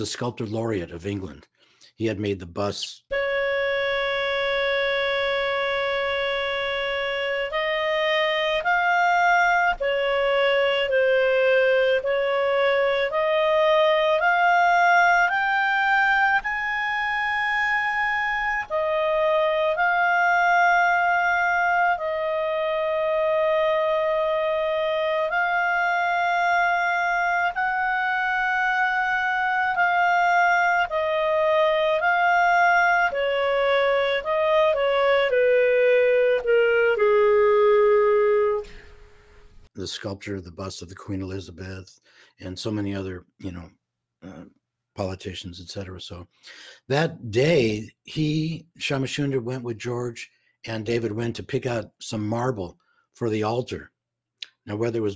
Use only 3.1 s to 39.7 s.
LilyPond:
\new Staff \with { instrumentName = "clarinet" } { \time 4/4 \tempo 4 = 54 cis''1 | dis''4 f''4 cis''4 c''4 | cis''4 dis''4 f''4 g''4 | gis''2 dis''4 f''4~ |
f''4 dis''2. | f''2 fis''2 | f''4 dis''4 f''4 cis''4 | dis''8 cis''8 b'4 ais'8 gis'4. | }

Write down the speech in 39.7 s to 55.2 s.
the sculpture the bust of the Queen Elizabeth, and so many other, you know, uh, politicians, etc. So that day, he Shamashundar went with George and David went to pick out some marble for the altar. Now, whether it was